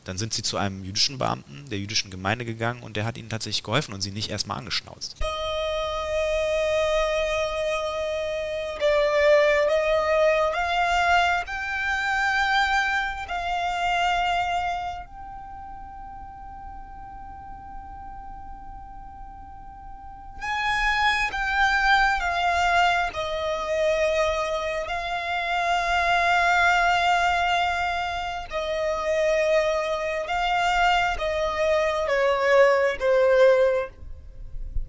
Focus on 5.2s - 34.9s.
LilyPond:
\new Staff \with { instrumentName = "violin" } { \time 4/4 \tempo 4 = 67 dis''1 | d''4 dis''4 f''4 g''4~ | g''4 f''2 g''4~ | g''1~ |
g''4 gis''4 g''4 f''4 | dis''2 f''2~ | f''2 dis''2 | f''4 dis''4 cis''4 c''4 | }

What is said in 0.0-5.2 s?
Dann sind sie zu einem jüdischen Beamten der jüdischen Gemeinde gegangen und der hat ihnen tatsächlich geholfen und sie nicht erstmal angeschnauzt.